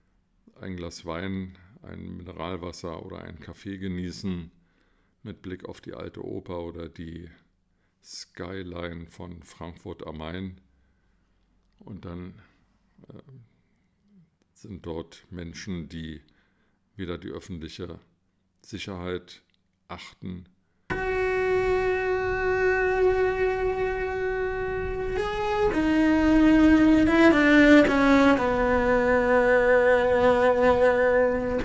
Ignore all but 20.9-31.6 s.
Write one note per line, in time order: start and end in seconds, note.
20.90 25.16 F#4
25.16 25.70 G#4
25.73 27.07 D#4
27.07 27.31 E4
27.31 27.84 D4
27.87 28.37 C#4
28.37 31.59 B3